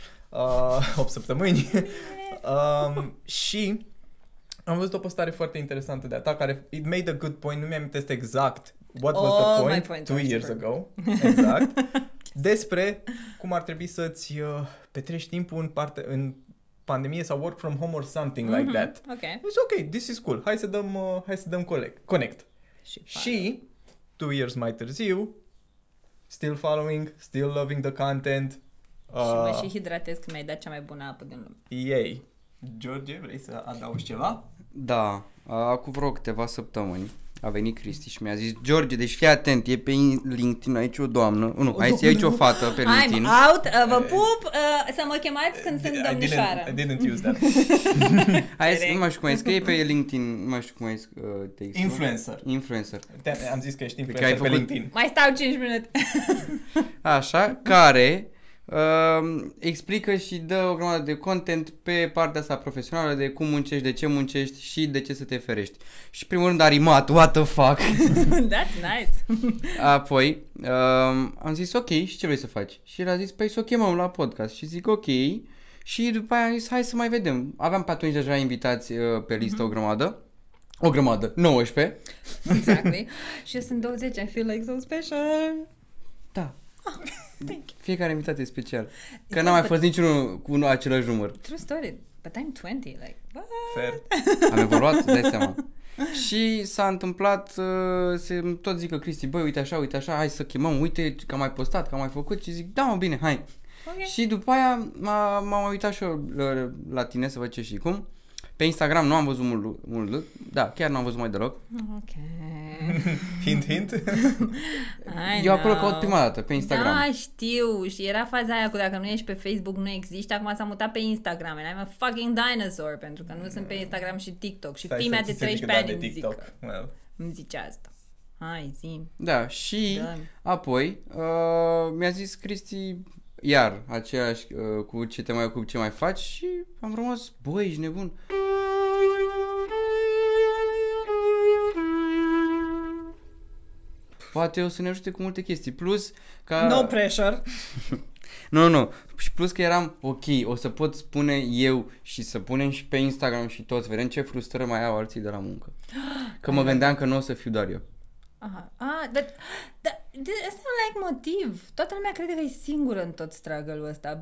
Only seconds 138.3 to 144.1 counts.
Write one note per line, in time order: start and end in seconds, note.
138.30 139.68 G4
139.68 141.06 A4
141.06 141.74 G#4
141.74 143.12 E4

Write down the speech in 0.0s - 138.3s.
uh, 8 săptămâni. um, și am văzut o postare foarte interesantă de a ta care it made a good point, nu mi-am exact what was Oh, the my point, points two are years superb. ago. Exact. despre cum ar trebui să-ți uh, petreci timpul în, parte, în pandemie sau work from home or something like that. Ok. It's ok, this is cool. Hai să dăm, uh, hai să dăm collect, connect. Și, Și, two years mai târziu, still following, still loving the content. și mă Uh, și hidratez că mi-ai dat cea mai bună apă din lume. Yay. George, vrei să adaugi ceva? Da, acum vreo câteva săptămâni a venit Cristi și mi-a zis George, deci fii atent, e pe LinkedIn aici o doamnă, nu, aici e aici o fată pe LinkedIn. I'm out, uh, vă pup, uh, să mă chemați când sunt I domnișoară. didn't, I didn't use that. Hai să, Direct. nu mai știu cum ai scrie pe LinkedIn, nu mai știu cum ai uh, textul. Influencer. Influencer. Te- Am zis că ești ai influencer pe făcut- LinkedIn. Mai stau 5 minute. Așa, care uh, explică și dă o grămadă de content pe partea asta profesională de cum muncești, de ce muncești și de ce să te ferești. Și primul rând a rimat, what the fuck. That's nice. Apoi uh, am zis ok, și ce vrei să faci? Și el a zis, păi să o chemăm la podcast. Și zic ok. Și după aia am zis, hai să mai vedem. Aveam pe atunci deja invitați uh, pe listă o grămadă. O grămadă, 19. Exactly. și eu sunt 20, I feel like so special. Da. Thank you. Fiecare invitat e special. Că n-a mai fost niciunul cu unul același număr. True story. But I'm 20, like, what? Fair. Am evoluat, îți dai seama. Și s-a întâmplat uh, să tot zică Cristi, băi, uite așa, uite așa, hai să chemăm, uite că am mai postat, că am mai făcut și zic, da, mă, bine, hai. Ok. Și după aia m-a, m-am uitat și eu la, la tine să văd ce și cum. Pe Instagram nu am văzut mult, mult lucru. da, chiar nu am văzut mai deloc. Ok. Hint, hint. I Eu acolo know. caut prima dată, pe Instagram. Da, știu. Și era faza aia cu dacă nu ești pe Facebook, nu existi. Acum s-a mutat pe Instagram. And I'm a fucking dinosaur. Pentru că nu sunt pe Instagram și TikTok. Și Stai fimea să de ți se zică 13 ani da îmi de TikTok. zică. Well, Îmi zice asta. Hai, zi. Da, și Da. apoi uh, mi-a zis Cristi, iar aceeași uh, cu ce te mai ocupi, ce mai faci și am rămas, băi, ești nebun,